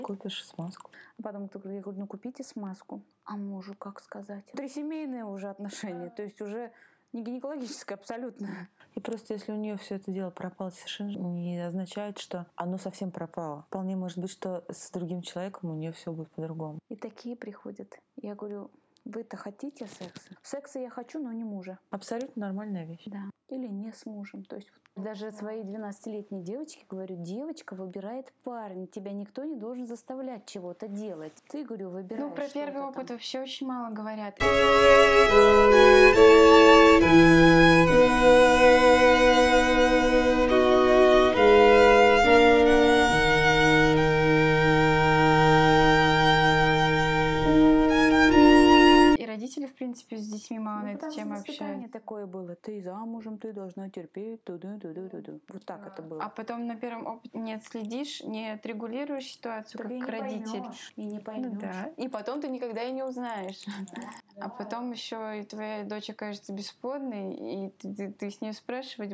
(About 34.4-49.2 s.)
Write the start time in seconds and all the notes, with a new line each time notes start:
34.40 C#4 G#4 C#5 E5
35.27 G#3 B4
35.69 F#4 G#5
36.12 A3 E4 C#5 A5
37.00 E3 B4 G#5
37.86 B3 D#4 F#5
40.48 F#4 D#5
41.33 G#3 B4 F5
42.22 A#3 D4 A#4
42.65 F#5
43.10 D#3 D#4
43.96 G5
47.45 D#4
47.89 G#5
48.10 G5
48.28 D4 F4 A#5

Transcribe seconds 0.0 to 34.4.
купишь смазку. А потом я говорю, ну купите смазку. А мужу как сказать? Трисемейные уже отношения. То есть уже не гинекологическое абсолютно. И просто если у нее все это дело пропало совершенно не означает, что оно совсем пропало. Вполне может быть, что с другим человеком у нее все будет по-другому. И такие приходят. Я говорю, вы-то хотите секса? Секса я хочу, но не мужа. Абсолютно нормальная вещь. Да. Или не с мужем. То есть даже своей 12-летней девочке говорю, девочка выбирает парня, тебя никто не должен заставлять чего-то делать. Ты, говорю, выбираешь. Ну, про первый опыт там. вообще очень мало говорят.